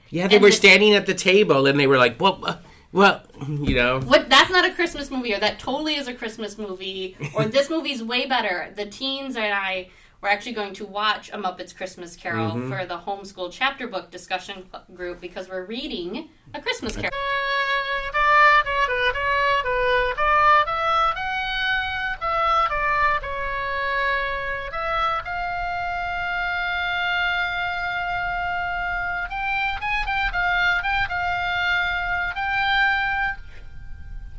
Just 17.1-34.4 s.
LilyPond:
\new Staff \with { instrumentName = "oboe" } { \time 4/4 \tempo 4 = 118 cis''2 d''4 cis''8 b'8 | cis''4 b'4 d''4 e''4 | fis''2 e''4 d''4 | cis''2. e''4 |
f''1~ | f''1 | g''4 gis''8 g''8 f''4 g''8 f''8~ | f''2 g''2 | }